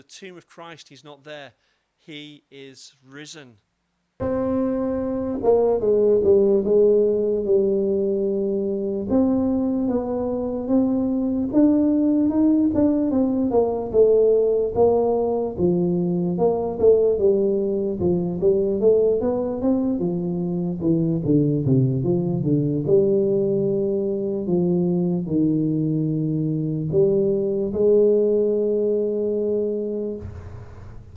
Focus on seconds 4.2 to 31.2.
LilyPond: \new Staff \with { instrumentName = "tuba" } { \time 4/4 \tempo 4 = 74 c'4. ais8 gis8 g8 gis4 | g2 c'4 b4 | c'4 d'4 dis'8 d'8 c'8 ais8 | a4 ais4 f4 ais8 a8 |
g4 f8 g8 a8 b8 c'8 f8~ | f8 e8 d8 c8 f8 d8 g4~ | g4 f4 dis2 | g4 gis2. | }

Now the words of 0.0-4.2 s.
tomb of Christ, he's not there. He is risen.